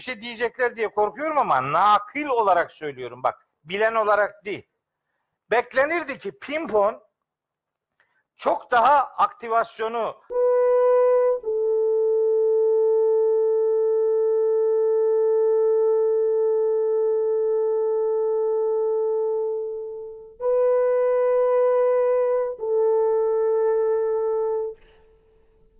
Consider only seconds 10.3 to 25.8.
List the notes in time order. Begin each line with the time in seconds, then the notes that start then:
10.30 B4
11.43 A4
20.40 B4
22.58 A4